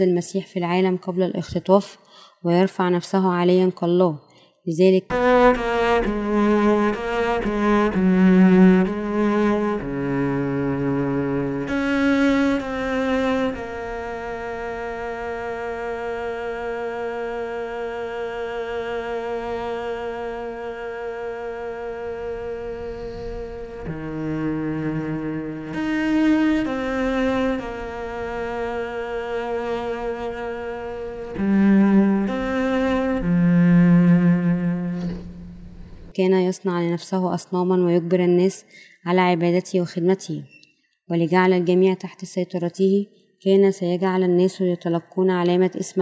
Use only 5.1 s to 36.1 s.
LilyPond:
\new Staff \with { instrumentName = "cello" } { \time 4/4 \tempo 4 = 64 b8 ais8 gis4 ais8 gis8 fis4 | gis4 cis2 cis'4 | c'4 ais2.~ | ais1~ |
ais1 | dis2 dis'4 c'4 | ais1 | g4 c'4 f2 | }